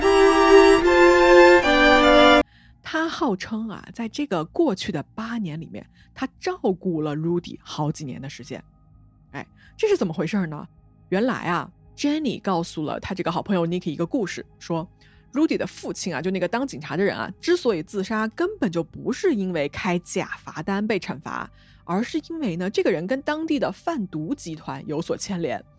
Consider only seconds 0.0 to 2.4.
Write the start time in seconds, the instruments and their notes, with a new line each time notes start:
0.00 cello E4, violin G4 A#5, viola G4
0.81 viola F4, cello F4, violin C5 A5
1.61 cello B3, viola D4, violin D5 G5
2.03 violin F5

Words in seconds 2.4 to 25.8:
他号称啊，在这个过去的八年里面，他照顾了 Rudy 好几年的时间。哎，这是怎么回事呢？原来啊，Jenny 告诉了他这个好朋友 Nikki 一个故事，说 Rudy 的父亲啊，就那个当警察的人啊，之所以自杀，根本就不是因为开假罚单被惩罚，而是因为呢，这个人跟当地的贩毒集团有所牵连。